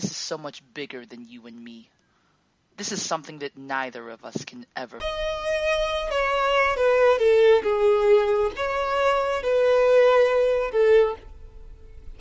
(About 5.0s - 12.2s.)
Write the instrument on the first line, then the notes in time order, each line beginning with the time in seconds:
violin
5.00 D#5
6.10 C#5
6.76 B4
7.18 A4
7.63 G#4
8.56 C#5
9.42 B4
10.71 A4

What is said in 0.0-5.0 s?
is so much bigger than you and me. This is something that neither of us can ever